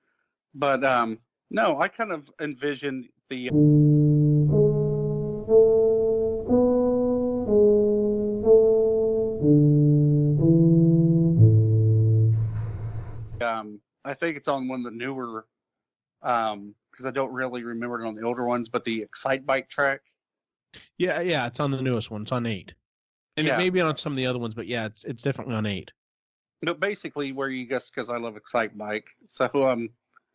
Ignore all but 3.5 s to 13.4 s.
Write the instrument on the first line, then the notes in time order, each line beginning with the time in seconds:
tuba
3.50 D3
4.51 G#3
5.47 A3
6.48 B3
7.46 G#3
8.43 A3
9.40 D3
10.39 E3
11.36 A2